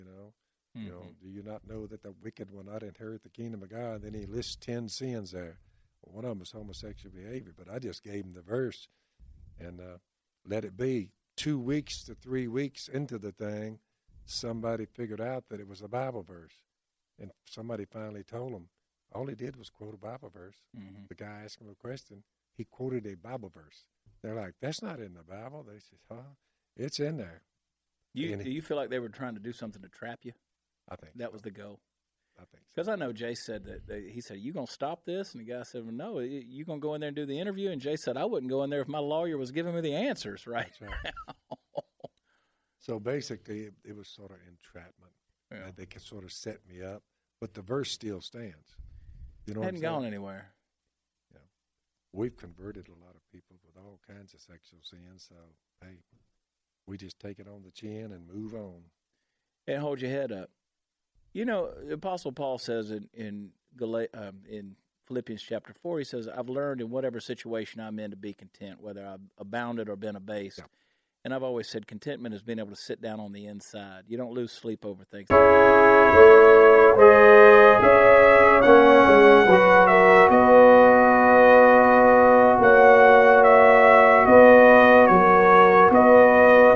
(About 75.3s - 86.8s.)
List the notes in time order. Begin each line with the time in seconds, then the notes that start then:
75.30 C#4 E4 G#4 C#5
76.12 A3 C#5
76.95 G#3 G#4 C5 D#5
77.81 C#4 C#5 E5
78.61 A#3 C#4 F#5
79.07 G#3
79.46 F#3 F#4 B4
79.86 A#4 E5
80.29 B3 B4 D#5
82.58 A#3 C#5 F#5
83.43 E5
84.25 B3 B4 D#5
85.06 F#3 A#4 C#5
85.90 B3 B4 D#5